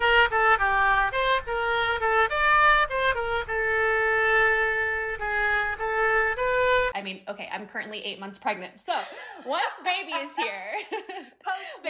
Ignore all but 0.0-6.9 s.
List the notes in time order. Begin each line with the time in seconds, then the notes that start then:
0.00 A#4
0.30 A4
0.58 G4
1.11 C5
1.47 A#4
2.00 A4
2.29 D5
2.89 C5
3.14 A#4
3.47 A4
5.19 G#4
5.78 A4
6.36 B4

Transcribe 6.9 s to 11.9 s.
I mean, okay, I'm currently eight months pregnant. So once baby is here, post baby.